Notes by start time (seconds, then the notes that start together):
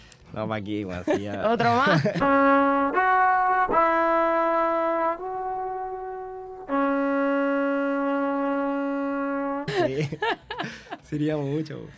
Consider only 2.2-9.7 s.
2.20 C#4
2.93 F#4
3.71 E4
5.18 F#4
6.68 C#4